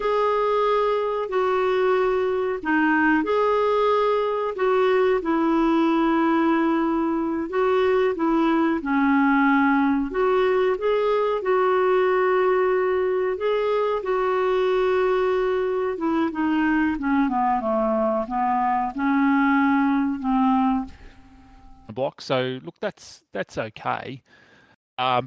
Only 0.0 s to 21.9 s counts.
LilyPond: \new Staff \with { instrumentName = "clarinet" } { \time 4/4 \tempo 4 = 92 gis'2 fis'2 | dis'4 gis'2 fis'4 | e'2.~ e'8 fis'8~ | fis'8 e'4 cis'2 fis'8~ |
fis'8 gis'4 fis'2~ fis'8~ | fis'8 gis'4 fis'2~ fis'8~ | fis'8 e'8 dis'4 cis'8 b8 a4 | b4 cis'2 c'4 | }